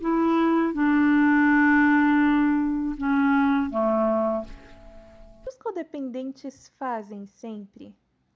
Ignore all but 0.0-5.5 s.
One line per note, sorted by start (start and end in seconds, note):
0.00 0.73 E4
0.73 2.95 D4
2.97 3.70 C#4
3.70 4.44 A3